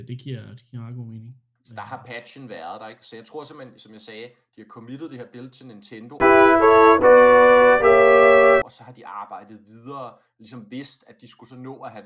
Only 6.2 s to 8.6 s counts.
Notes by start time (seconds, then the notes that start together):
6.20 E4 G4 B4
6.59 A4 C#5
6.98 B3 F#4 B4 D5
7.80 A#3 G4 C#5 E5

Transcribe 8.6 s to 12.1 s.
og så har de arbejdet videre, ligesom vidst, at de skulle så nå at have